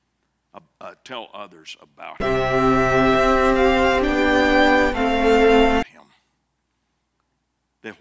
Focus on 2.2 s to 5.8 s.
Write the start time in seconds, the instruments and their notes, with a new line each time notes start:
2.20 cello C3, viola C4, violin G4 E5
3.15 cello C4
3.55 violin F5
4.00 cello B3, viola D4, violin G5
4.92 cello A3, viola C4, violin A4 F5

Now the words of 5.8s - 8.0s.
Him. That